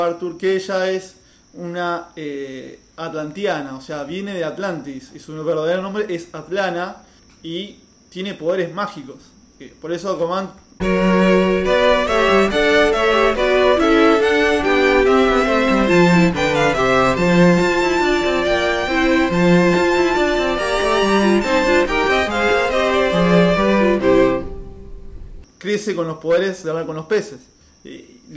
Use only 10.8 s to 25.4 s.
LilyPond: <<
  \new Staff \with { instrumentName = "violin" } { \time 4/4 \tempo 4 = 141 cis''2 d''4 e''4 | fis''4 e''4 d''4 e''4 | fis''4 g''4 e''2 | a''4 g''8 f''8 e''4 a''4~ |
a''2 g''2 | a''2. ais''4~ | ais''4 a''4 g''4 f''4 | dis''8 d''2~ d''8 c''4 | }
  \new Staff \with { instrumentName = "violin" } { \time 4/4 ais'2 b'4 cis''4 | d''4 cis''4 b'4 a'4~ | a'4 g'2 c''4~ | c''4 b'4 c''2~ |
c''4 d''2 c''4~ | c''2 d''2~ | d''4 c''4 ais'8 dis''8 c''4~ | c''2 b'4 g'4 | }
  \new Staff \with { instrumentName = "viola" } { \time 4/4 fis'2. g'4 | a'4. g'8 fis'4 e'4 | d'2 c'2 | f'8 e'8 d'4 g'4 f'4~ |
f'2. e'4 | f'2. g'4~ | g'8 f'8 dis'8 f'8 g'4 gis'4 | g'4 gis'4 g'8 f'8 e'4 | }
  \new Staff \with { instrumentName = "cello" } { \time 4/4 fis2 b4 a8 g8 | d'4 a4 b4 cis'4 | d'4 b4 c'8 b8 a8 g8 | f4 d4 c4 f4 |
f'8 e'8 d'8 c'8 ais4 c'4 | f4 f'8 e'8 d'8 c'8 ais8 a8 | g4 c'8 d'8 dis'8 c'8 gis8 ais8 | c'4 f4 g4 c4 | }
>>